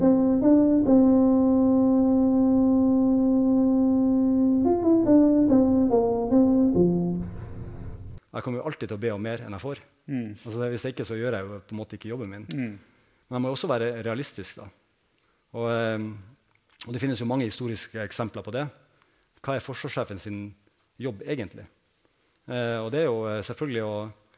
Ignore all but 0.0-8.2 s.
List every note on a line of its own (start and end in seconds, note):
0.00 0.41 C4
0.41 0.83 D4
0.85 4.65 C4
4.65 4.83 F4
4.83 5.04 E4
5.05 5.47 D4
5.49 5.90 C4
5.90 6.30 A#3
6.30 6.72 C4
6.74 7.16 F3